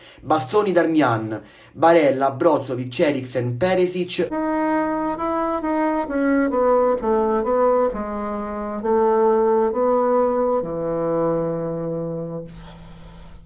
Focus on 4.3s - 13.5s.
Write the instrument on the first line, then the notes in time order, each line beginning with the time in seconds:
bassoon
4.30 D#4
5.18 E4
5.61 D#4
6.08 C#4
6.50 B3
7.01 A3
7.43 B3
7.93 G#3
8.82 A3
9.72 B3
10.62 E3